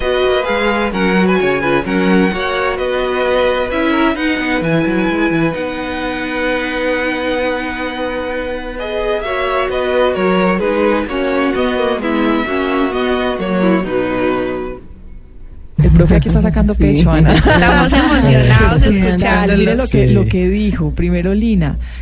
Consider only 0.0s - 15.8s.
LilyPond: <<
  \new Staff \with { instrumentName = "violin" } { \time 4/4 \tempo 4 = 130 dis''4 f''4 fis''8. gis''4~ gis''16 | fis''2 dis''2 | e''4 fis''4 gis''2 | fis''1~ |
fis''2. dis''4 | e''4 dis''4 cis''4 b'4 | cis''4 dis''4 e''2 | dis''4 cis''4 b'2 | }
  \new Staff \with { instrumentName = "violin" } { \time 4/4 b'2 ais'8. b'16 cis''8 b'8 | ais'4 cis''4 b'2~ | b'8 ais'8 b'2.~ | b'1~ |
b'1 | cis''4 b'4 ais'4 gis'4 | fis'2 e'4 fis'4~ | fis'4. e'8 dis'2 | }
  \new Staff \with { instrumentName = "viola" } { \time 4/4 fis'4 gis'4 cis'8 fis'4 f'8 | cis'4 fis'2. | e'4 dis'4 e'2 | dis'1~ |
dis'2. gis'4 | fis'2. dis'4 | cis'4 b8 ais8 b4 cis'4 | b4 ais4 fis2 | }
  \new Staff \with { instrumentName = "cello" } { \time 4/4 b8 ais8 gis4 fis4 cis4 | fis4 ais4 b2 | cis'4 dis'8 b8 e8 fis8 gis8 e8 | b1~ |
b1 | ais4 b4 fis4 gis4 | ais4 b4 gis4 ais4 | b4 fis4 b,2 | }
>>